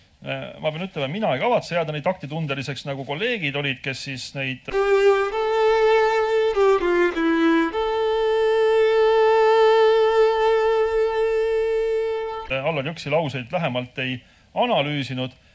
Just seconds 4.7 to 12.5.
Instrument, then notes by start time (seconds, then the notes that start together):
violin
4.71 G4
5.31 A4
6.54 G4
6.81 F4
7.15 E4
7.72 A4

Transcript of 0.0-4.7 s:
ma pean ütlema, mina ei kavatse jääda nii taktitundeliseks nagu kolleegid olid, kes siis neid